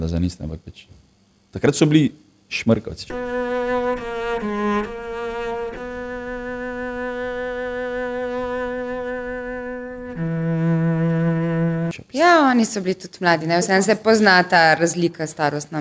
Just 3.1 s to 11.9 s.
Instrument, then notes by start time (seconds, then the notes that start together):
cello
3.10 B3
3.97 A#3
4.41 G#3
4.84 A#3
5.76 B3
10.15 E3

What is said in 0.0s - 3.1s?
da zanisne, ampak pač. Takrat so bili šmrkavci